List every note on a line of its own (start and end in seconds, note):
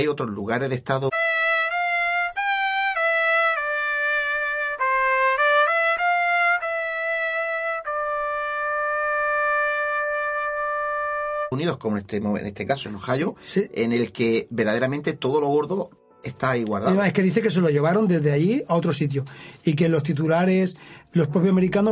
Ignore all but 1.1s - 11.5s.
1.11 1.70 E5
1.70 2.31 F5
2.36 2.95 G5
2.95 3.55 E5
3.55 4.78 D5
4.79 5.37 C5
5.37 5.66 D5
5.66 5.97 E5
5.98 6.59 F5
6.61 7.83 E5
7.85 11.52 D5